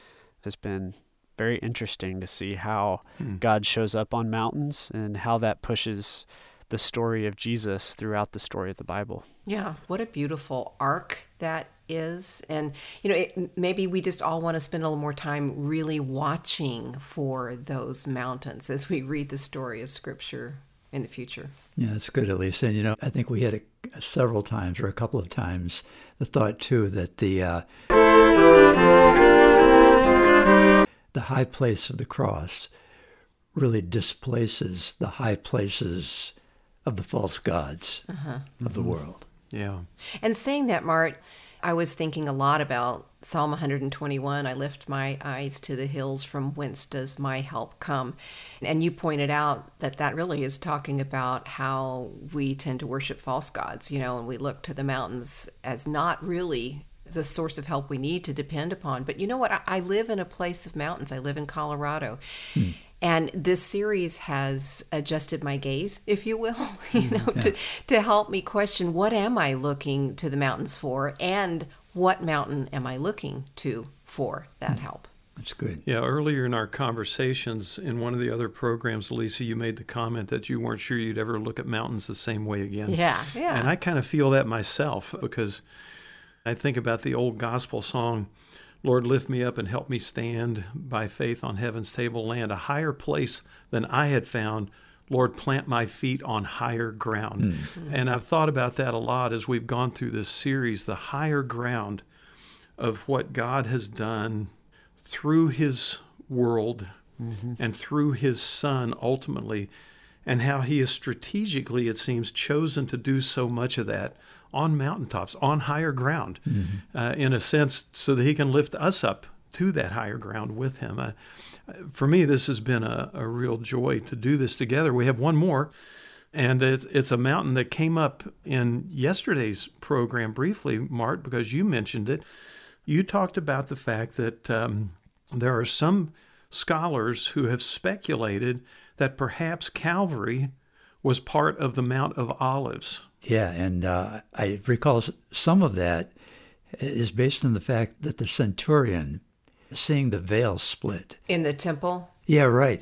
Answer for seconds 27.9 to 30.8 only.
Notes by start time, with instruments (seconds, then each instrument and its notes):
27.90 bassoon A3, cello E4, violin A4, flute C5
28.34 bassoon E3, violin G4, flute B4
28.54 cello D4
28.74 bassoon F3, cello C4, violin F4, flute A4
29.15 bassoon A#3, cello D4, flute G4
29.56 cello C4, violin E4
30.01 bassoon G#3, violin F4, flute C5
30.25 cello D4
30.44 bassoon G3, cello D#4, violin G4